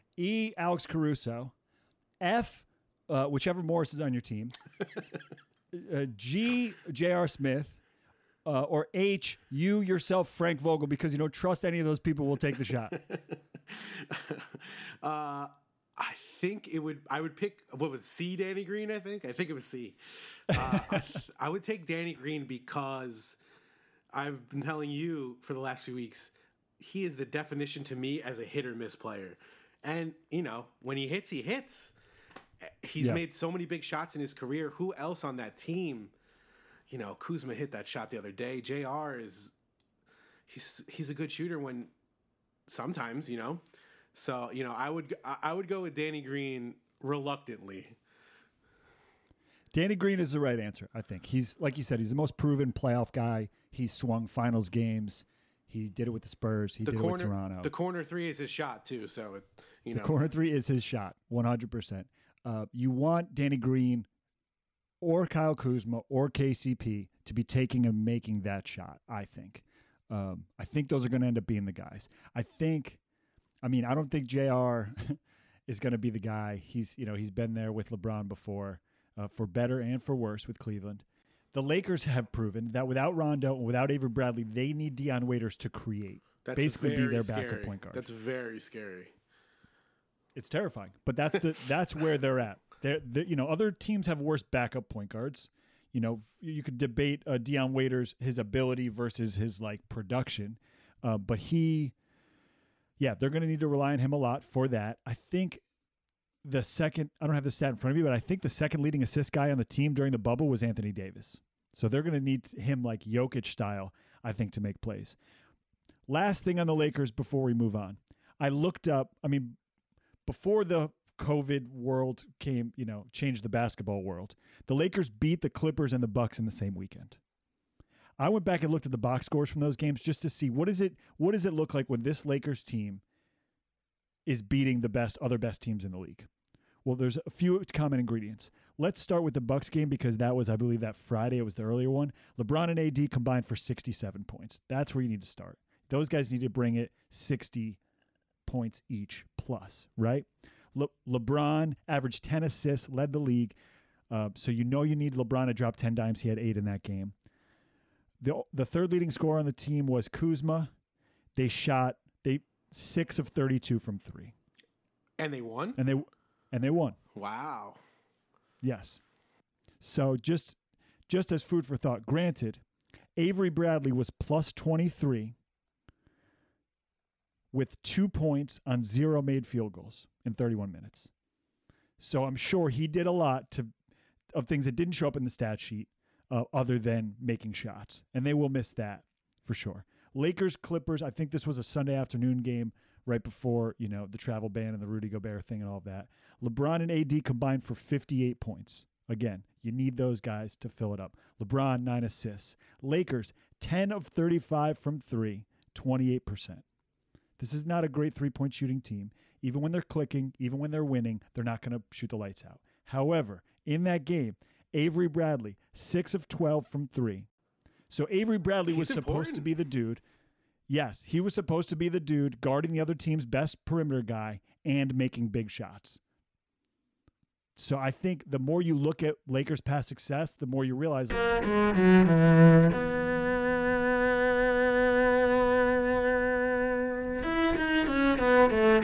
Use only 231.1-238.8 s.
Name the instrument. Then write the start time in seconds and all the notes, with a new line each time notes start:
cello
231.10 A#3
231.44 G#3
231.74 F#3
232.06 E3
232.72 B3
237.23 E4
237.56 D#4
237.87 C#4
238.18 B3
238.50 A3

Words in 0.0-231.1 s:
E. Alex Caruso. F. Uh, whichever Morris is on your team. uh, G. J.R. Smith. Uh, or H, you yourself, Frank Vogel, because you don't trust any of those people will take the shot. uh, I think it would. I would pick what was C. Danny Green. I think. I think it was C. Uh, I, I would take Danny Green because I've been telling you for the last few weeks he is the definition to me as a hit or miss player. And, you know, when he hits, he hits. He's yeah. made so many big shots in his career. Who else on that team? You know, Kuzma hit that shot the other day. JR is he's he's a good shooter when sometimes, you know. So, you know, I would I would go with Danny Green reluctantly. Danny Green is the right answer, I think. He's like you said, he's the most proven playoff guy. He's swung finals games. He did it with the Spurs. He the did corner, it with Toronto. The corner three is his shot too. So it, you know, the corner three is his shot, one hundred percent. Uh, you want Danny Green or Kyle Kuzma or KCP to be taking and making that shot. I think. Um, I think those are going to end up being the guys. I think. I mean, I don't think JR is going to be the guy. He's you know he's been there with LeBron before, uh, for better and for worse with Cleveland the Lakers have proven that without Rondo and without Avery Bradley, they need Dion Waiters to create. That's basically be their scary. backup point guard. That's very scary. It's terrifying, but that's the that's where they're at. They're, they're, you know other teams have worse backup point guards. You know you could debate uh, Dion Waiters his ability versus his like production, uh, but he, yeah, they're going to need to rely on him a lot for that. I think the second, I don't have the stat in front of me, but I think the second leading assist guy on the team during the bubble was Anthony Davis. So they're going to need him like Jokic style, I think, to make plays. Last thing on the Lakers before we move on. I looked up, I mean, before the COVID world came, you know, changed the basketball world, the Lakers beat the Clippers and the Bucks in the same weekend. I went back and looked at the box scores from those games just to see what is it what does it look like when this Lakers team is beating the best other best teams in the league. Well, there's a few common ingredients. Let's start with the Bucks game because that was, I believe, that Friday. It was the earlier one. LeBron and AD combined for 67 points. That's where you need to start. Those guys need to bring it 60 points each plus, right? Le- LeBron averaged 10 assists, led the league. Uh, so you know you need LeBron to drop 10 dimes. He had eight in that game. The, the third leading scorer on the team was Kuzma. They shot six of 32 from three. And they won? And they and they won. Wow. Yes. So just just as food for thought, granted, Avery Bradley was plus 23 with 2 points on zero made field goals in 31 minutes. So I'm sure he did a lot to of things that didn't show up in the stat sheet uh, other than making shots. And they will miss that for sure. Lakers Clippers. I think this was a Sunday afternoon game right before you know the travel ban and the Rudy Gobert thing and all of that. LeBron and AD combined for 58 points. Again, you need those guys to fill it up. LeBron nine assists. Lakers 10 of 35 from three, 28 percent. This is not a great three point shooting team. Even when they're clicking, even when they're winning, they're not going to shoot the lights out. However, in that game, Avery Bradley, six of 12 from three. So Avery Bradley He's was supposed important. to be the dude. Yes, he was supposed to be the dude guarding the other team's best perimeter guy and making big shots. So I think the more you look at Lakers' past success, the more you realize